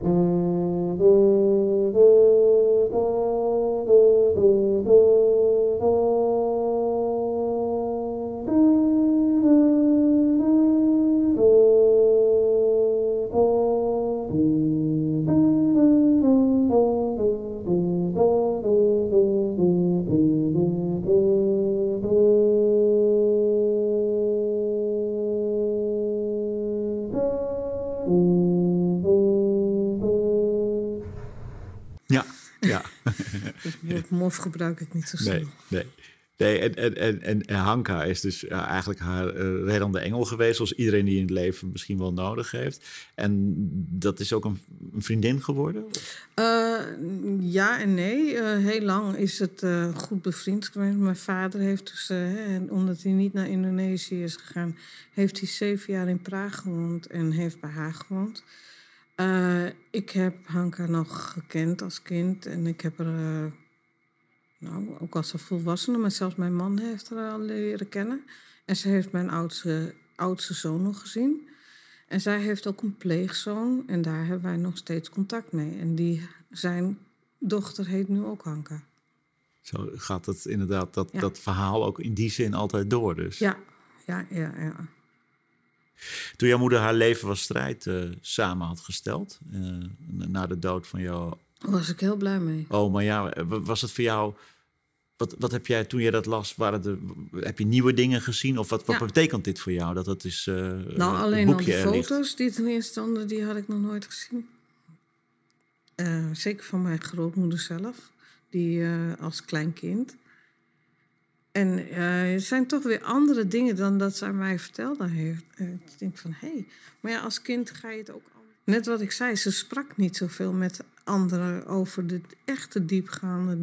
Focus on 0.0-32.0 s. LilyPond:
\new Staff \with { instrumentName = "tuba" } { \time 4/4 \tempo 4 = 62 f4 g4 a4 ais4 | a8 g8 a4 ais2~ | ais8. dis'4 d'4 dis'4 a16~ | a4.~ a16 ais4 dis4 dis'16~ |
dis'16 d'8 c'8 ais8 gis8 f8 ais8 gis8 g16~ | g16 f8 dis8 f8 g4 gis4~ gis16~ | gis1 | cis'4 f4 g4 gis4 | }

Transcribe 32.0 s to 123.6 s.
Ja, ja. Het mof gebruik ik niet zo snel. Nee, nee. Nee, en, en, en, en Hanka is dus eigenlijk haar uh, reddende engel geweest, zoals iedereen die in het leven misschien wel nodig heeft. En dat is ook een, een vriendin geworden? Uh, ja en nee. Uh, heel lang is het goed bevriend geweest. Mijn vader heeft dus, hè, omdat hij niet naar Indonesië is gegaan, heeft hij zeven jaar in Praag gewoond en heeft bij haar gewoond. Uh, ik heb Hanka nog gekend als kind en ik heb haar, uh, nou, ook als een volwassene, maar zelfs mijn man heeft haar al leren kennen. En ze heeft mijn oudste, oudste zoon nog gezien. En zij heeft ook een pleegzoon en daar hebben wij nog steeds contact mee. En die, zijn dochter heet nu ook Hanka. Zo gaat het inderdaad, dat, Ja. dat verhaal ook in die zin altijd door. Dus. Ja, ja, ja, ja. Toen jouw moeder haar leven was strijd eh, samen had gesteld, eh, na de dood van Daar was ik heel blij mee. oma, ja, wa- was het voor jou... Wat, wat heb jij toen je dat las? Waren er, heb je nieuwe dingen gezien? Of wat, wat Ja. betekent dit voor jou? Dat het is. eh, Nou, alleen al de foto's die erin stonden, die had ik nog nooit gezien. Zeker van mijn grootmoeder zelf, die als klein kind. En er zijn toch weer andere dingen dan dat zij mij vertelde heeft. Ik denk van, hé, hey. maar ja, als kind ga je het ook... anders- Net wat ik zei, ze sprak niet zoveel met anderen over de echte diepgaande